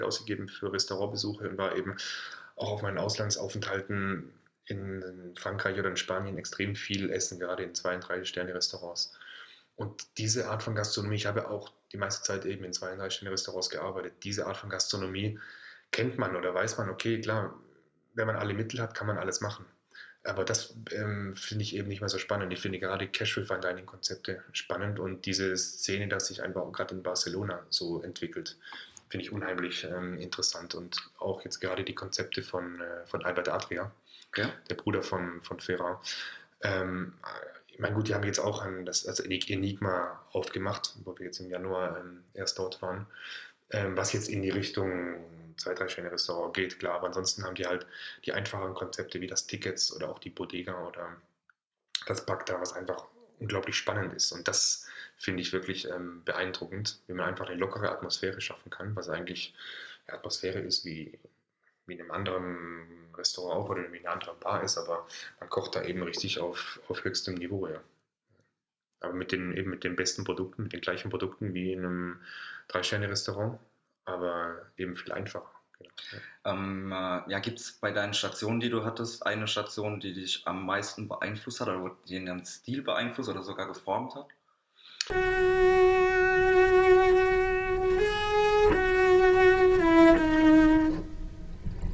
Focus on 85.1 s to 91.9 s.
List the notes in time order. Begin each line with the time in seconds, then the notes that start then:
85.10 F#4
87.98 G#4
88.72 F#4
89.80 E4
90.17 D#4